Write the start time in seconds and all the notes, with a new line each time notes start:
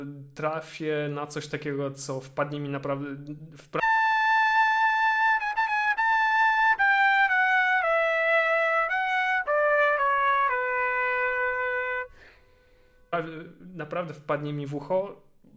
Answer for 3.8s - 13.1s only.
3.80 A5
5.40 G#5
5.56 A5
5.67 G#5
5.96 A5
6.78 G5
7.28 F#5
7.82 E5
8.89 F#5
9.46 D5
9.97 C#5
10.48 B4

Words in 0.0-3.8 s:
trafię na coś takiego, co wpadnie mi naprawdę,